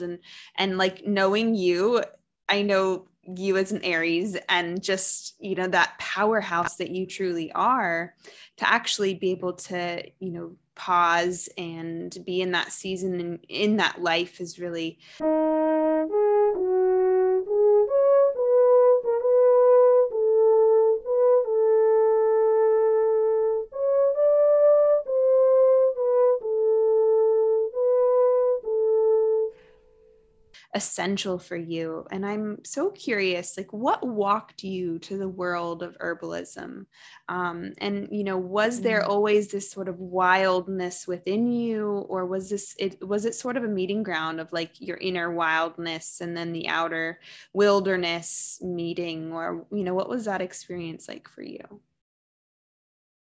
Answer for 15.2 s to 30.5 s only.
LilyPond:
\new Staff \with { instrumentName = "horn" } { \time 4/4 \tempo 4 = 134 dis'2 gis'4 fis'4~ | fis'4 gis'4 cis''4 b'4~ | b'8 ais'8 b'2 a'4~ | a'4 b'4 a'2~ |
a'2. cis''4 | d''2 c''2 | b'4 a'2. | b'2 a'2 | }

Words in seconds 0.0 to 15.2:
And and like knowing you i know you as an Aries and just, you know, that powerhouse that you truly are to actually be able to, you know, pause and be in that season and in that life is really